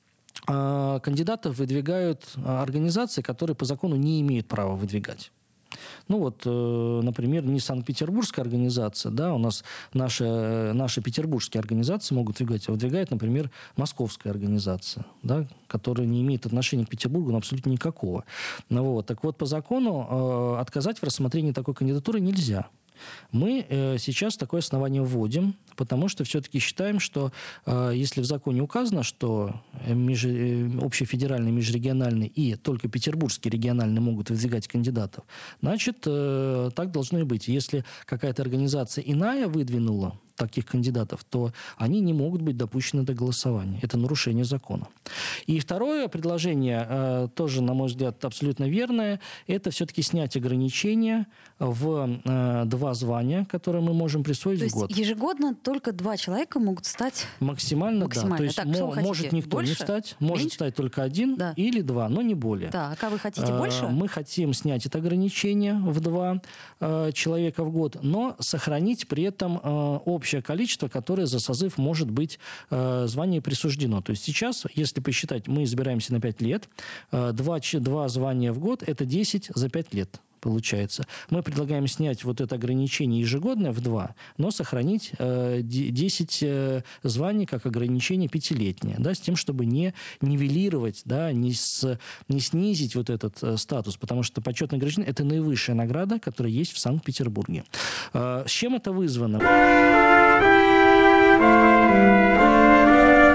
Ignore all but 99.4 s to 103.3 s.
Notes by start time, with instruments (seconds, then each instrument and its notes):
99.40 double bass D4, cello F4, trumpet B4 F5
99.93 trumpet A4
100.40 double bass E4, cello E4, trumpet G4 G5
101.39 double bass A3, trumpet C5 F5
101.87 double bass G3, trumpet B4
102.38 double bass A3, cello D4, trumpet C5
102.86 double bass B3, trumpet D5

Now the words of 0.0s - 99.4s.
кандидатов выдвигают а, организации, которые по закону не имеют права выдвигать. Ну вот, э, например, не Санкт-Петербургская организация, да, у нас наши, наши петербургские организации могут выдвигать, а выдвигает, например, московская организация, да, которая не имеет отношения к Петербургу ну, абсолютно никакого. Ну, вот. Так вот, по закону э, отказать в рассмотрении такой кандидатуры нельзя. Мы э, сейчас такое основание вводим, потому что все-таки считаем, что э, если в законе указано, что меж, э, общефедеральный, межрегиональный и только петербургский региональный могут выдвигать кандидатов, значит, так должно и быть. Если какая-то организация иная выдвинула таких кандидатов, то они не могут быть допущены до голосования. Это нарушение закона. И второе предложение, э, тоже, на мой взгляд, абсолютно верное, это все-таки снять ограничения в э, два звания, которые мы можем присвоить то в год. ежегодно только два человека могут стать... Максимально, Максимально. да. То есть так, мо- может никто больше? не стать, может Меньше? стать только один Да. или два, но не более. Так, а вы хотите Э, больше? Мы хотим снять это ограничение в два человека в год, но сохранить при этом э, общее количество, которое за созыв может быть э, звание присуждено. То есть сейчас, если посчитать, мы избираемся на 5 лет, э, два, ч- два звания в год– это 10 за 5 лет получается. Мы предлагаем снять вот это ограничение ежегодное в два, но сохранить э, де- 10 э, званий как ограничение пятилетнее, да, с тем, чтобы не нивелировать, да, не, с, не снизить вот этот э, статус, потому что почетное ограничение– это наивысшая награда, которая есть в Санкт-Петербурге. Э, с чем это вызвано?